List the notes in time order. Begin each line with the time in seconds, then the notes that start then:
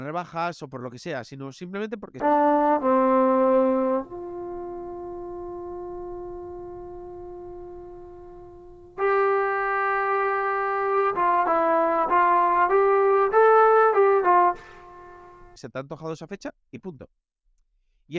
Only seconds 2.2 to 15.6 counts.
2.20 D4
2.80 C4
4.04 F4
8.98 G4
11.15 F4
11.46 E4
12.09 F4
12.69 G4
13.32 A4
13.93 G4
14.23 F4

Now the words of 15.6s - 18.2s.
se te ha antojado esa fecha y punto. Y